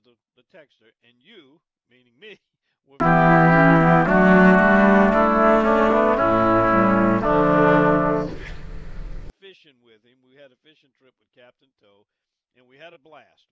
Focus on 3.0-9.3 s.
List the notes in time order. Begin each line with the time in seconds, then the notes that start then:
3.00 E3 B3 E4 G4
3.51 C#4
3.80 B3
4.04 F#3 A3 D4 F#4
4.59 G3
5.12 A3 E4
5.63 C#4 D4
5.92 B3
6.17 A2 C#4 E4
6.68 G3
7.21 D3 F3 A3 D4